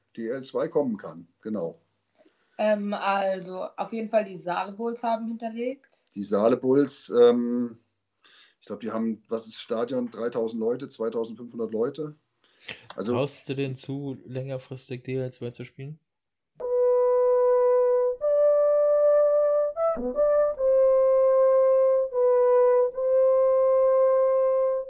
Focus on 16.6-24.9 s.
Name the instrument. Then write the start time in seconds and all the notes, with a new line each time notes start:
horn
16.60 B4
18.20 D5
19.76 E5
19.97 B3
20.14 D5
20.57 C5
22.11 B4
22.93 C5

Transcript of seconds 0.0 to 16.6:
DL2 kommen kann. Genau. Ähm, also auf jeden Fall die Saale Bulls haben hinterlegt. Die Saale Bulls, ähm, ich glaube, die haben, was ist Stadion? 3000 Leute, 2500 Leute. Also, Traust du denn zu, längerfristig DL2 zu spielen?